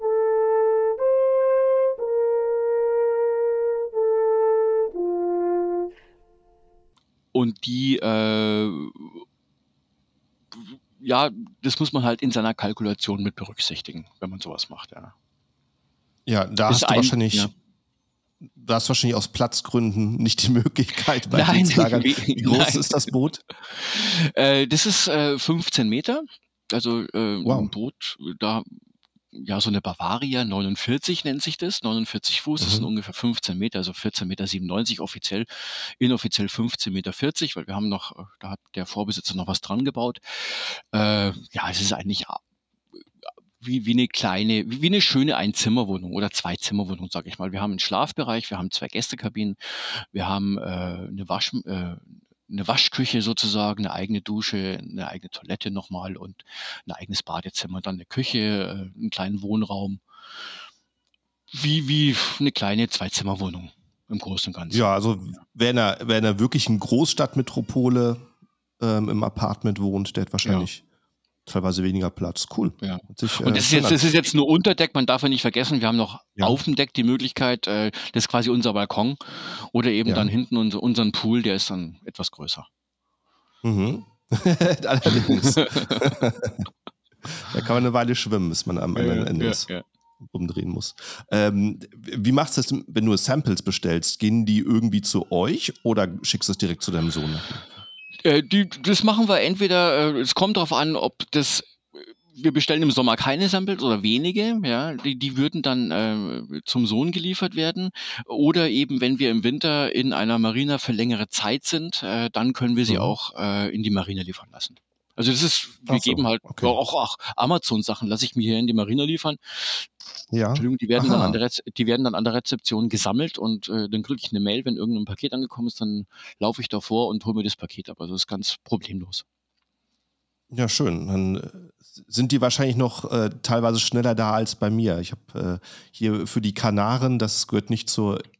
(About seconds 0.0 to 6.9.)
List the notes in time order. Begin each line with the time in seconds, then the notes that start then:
0.00 A4
0.98 C5
1.98 A#4
3.92 A4
4.94 F4